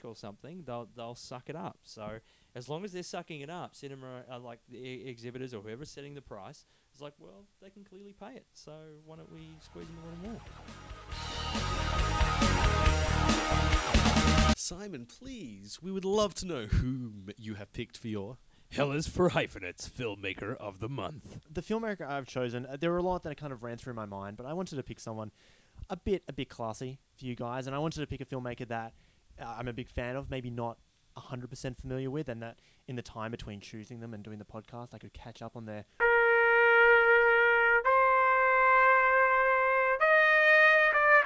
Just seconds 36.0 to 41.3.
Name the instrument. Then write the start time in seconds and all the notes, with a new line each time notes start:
trumpet
36.00 A#4
37.84 C5
40.00 D#5
40.93 D5